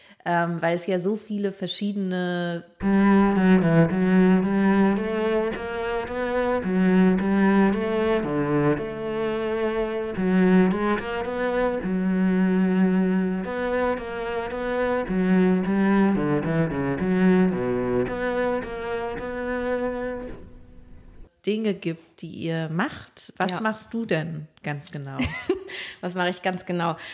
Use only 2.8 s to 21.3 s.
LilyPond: \new Staff \with { instrumentName = "cello" } { \time 4/4 \tempo 4 = 110 g4 fis8 e8 fis4 g4 | a4 ais4 b4 fis4 | g4 a4 d4 a4~ | a4. fis4 gis8 ais8 b8~ |
b8 fis2. b8~ | b8 ais4 b4 fis4 g8~ | g8 d8 e8 cis8 fis4 b,4 | b4 ais4 b2 | }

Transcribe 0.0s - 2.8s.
ähm, weil es ja so viele verschiedene